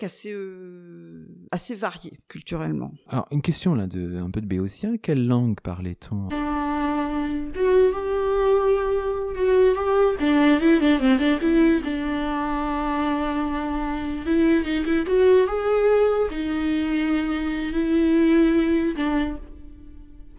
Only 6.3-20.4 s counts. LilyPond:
\new Staff \with { instrumentName = "viola" } { \time 4/4 \tempo 4 = 147 d'2. fis'4 | g'2.~ g'8 fis'8~ | fis'8 g'4 d'4 e'8 d'8 c'8 | d'8 e'4 d'2~ d'8~ |
d'2.~ d'8 e'8~ | e'8 dis'8 e'8 fis'4 gis'4.~ | gis'8 dis'2.~ dis'8 | e'2. d'4 | }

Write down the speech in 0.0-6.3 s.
assez euh, assez variée culturellement. Alors une question là de un peu de béotien. Quelle langue parlait-on